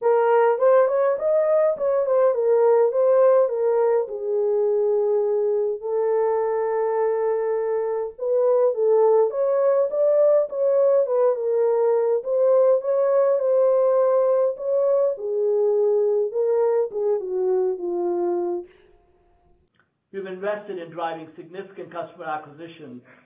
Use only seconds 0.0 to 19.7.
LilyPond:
\new Staff \with { instrumentName = "horn" } { \time 4/4 \tempo 4 = 103 ais'4 c''8 cis''8 dis''4 cis''8 c''8 | ais'4 c''4 ais'4 gis'4~ | gis'2 a'2~ | a'2 b'4 a'4 |
cis''4 d''4 cis''4 b'8 ais'8~ | ais'4 c''4 cis''4 c''4~ | c''4 cis''4 gis'2 | ais'4 gis'8 fis'4 f'4. | }